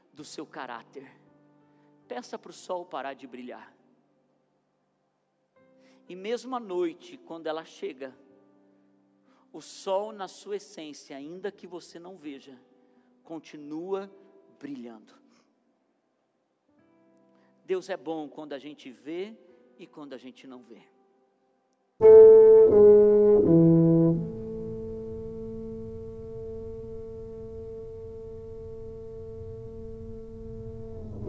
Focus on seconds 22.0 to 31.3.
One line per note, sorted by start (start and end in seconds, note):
22.00 22.70 A3
22.70 23.41 G#3
23.44 24.14 E3
24.14 31.29 A3